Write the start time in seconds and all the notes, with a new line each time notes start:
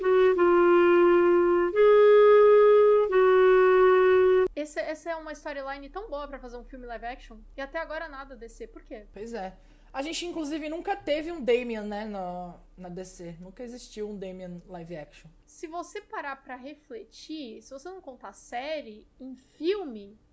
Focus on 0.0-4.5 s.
0.00 F#4
0.35 F4
1.72 G#4
3.09 F#4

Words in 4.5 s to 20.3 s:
esse, essa é uma storyline tão boa para fazer um filme live action. E até agora nada DC. Por quê? Pois é. A gente, inclusive, nunca teve um Damian, né, no, na DC. Nunca existiu um Damian live action. Se você parar para refletir, se você não contar série, em filme,